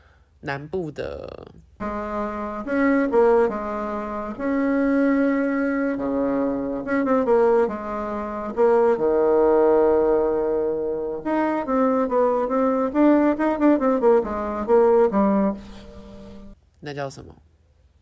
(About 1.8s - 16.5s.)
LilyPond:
\new Staff \with { instrumentName = "bassoon" } { \time 4/4 \tempo 4 = 140 gis2 cis'4 ais4 | gis2 cis'2~ | cis'4.~ cis'16 cis2 cis'16~ | cis'16 c'8 ais4 gis2 ais16~ |
ais8. dis2.~ dis16~ | dis2 dis'4 c'4 | b4 c'4 d'4 dis'8 d'8 | c'8 ais8 gis4 ais4 g4 | }